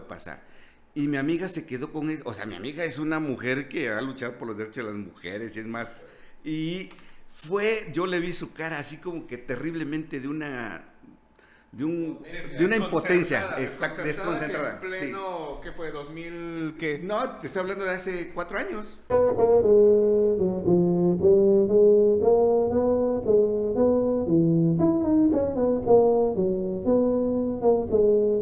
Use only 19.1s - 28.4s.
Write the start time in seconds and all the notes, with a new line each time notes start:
19.10 B3
19.37 A#3
19.62 G#3
20.38 F#3
20.65 F3
21.21 G3
21.67 G#3
22.21 A#3
22.70 B3
23.26 G#3
23.75 B3
24.26 E3
24.79 E4
25.03 D#4
25.32 C#4
25.55 B3
25.86 A#3
26.35 F#3
26.85 B3
27.61 A#3
27.90 G#3